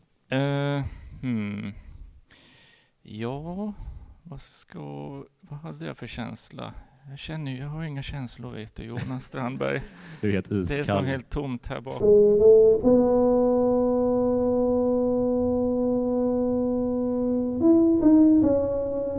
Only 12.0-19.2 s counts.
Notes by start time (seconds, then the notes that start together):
12.00 G#3
12.39 A3
12.83 B3
17.60 E4
18.01 D#4
18.42 C#4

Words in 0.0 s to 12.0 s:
Eh, hmm. Ja, vad ska... Vad hade jag för känsla? Jag känner ju, jag har inga känslor vet du, Jonas Strandberg. Du är helt iskall. Det är som helt tomt här bakom.